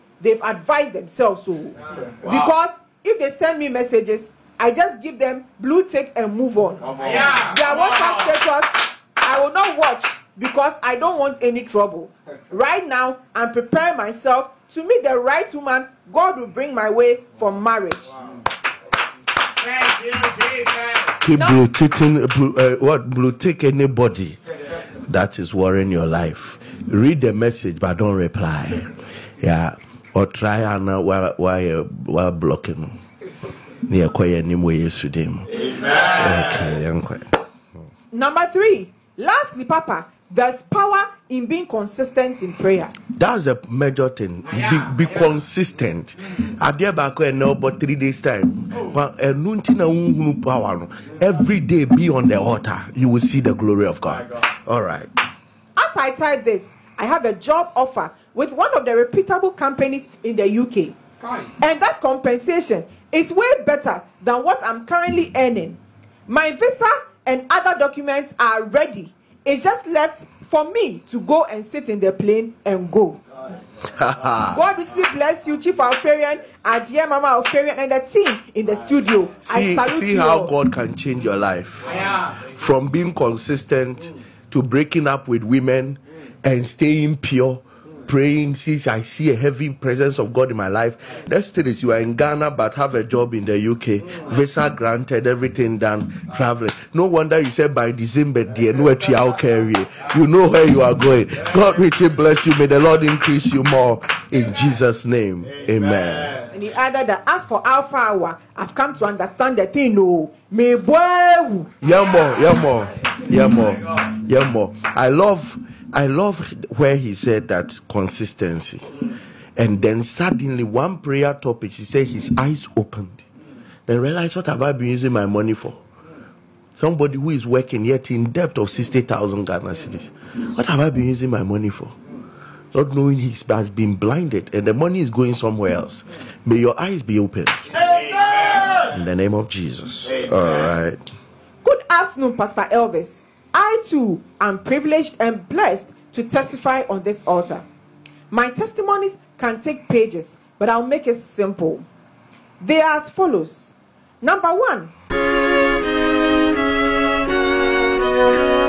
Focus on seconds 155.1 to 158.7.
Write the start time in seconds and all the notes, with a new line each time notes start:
155.10 C#4 F4 G#4 C#5
155.82 C4 D#4 D#5
156.53 C#4 E5
157.26 A#3 F#4 F#5
157.97 B3 D#5
158.36 C#4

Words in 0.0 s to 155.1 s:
they've advised themselves oh. so. Because if they send me messages, I just give them blue tick and move on. Their WhatsApp status, I will not watch because I don't want any trouble. Right now, I'm preparing myself to meet the right woman God will bring my way for marriage. Thank you, Jesus. Keep blue ticking, blue, uh, what blue tick anybody that is worrying your life. Read the message but don't reply. Yeah, or try and uh, while while while blocking. Yeah, quiet anymore yesterday. Okay. Number three, lastly, Papa, there's power in being consistent in prayer. That's the major thing. Be, be consistent. Adeɛ baako ɛnna ɔbɔ three days time. Wa ɛnu nti na nhunu power no. Every day be on the altar. You will see the glory of oh God. All right. As I type this, I have a job offer with one of the reputable companies in the UK. And that compensation is way better than what I'm currently earning. My visa and other documents are ready. It's just left for me to go and sit in the plane and go. God richly bless you, Chief Alpharian, and dear Mama Alpharian, and the team in the studio. see, I see you. how all. God can change your life from being consistent to breaking up with women and staying pure. Praying, since I see a heavy presence of God in my life. Let's say this: you are in Ghana but have a job in the UK, visa granted, everything done, traveling. No wonder you said by December, dear, no I'll carry. You know where you are going. God richly bless you. May the Lord increase you more in Jesus' name. Amen. And he added that as for Alpha Hour, I've come to understand the thing. No, me boy. Oh. yeah more yeah more yeah more yeah more i love i love where he said that consistency. And then suddenly one prayer topic he said his eyes opened. Then realized what have i been using my money for? Somebody who is working yet in debt of 60000 ghana cedis. What have i been using my money for? Not knowing he has been blinded and the money is going somewhere else. May your eyes be open in the name of jesus. All right. Good afternoon, Pastor Elvis. I too am privileged and blessed to testify on this altar. My testimonies can take pages, but I'll make it simple. They are as follows. Number one,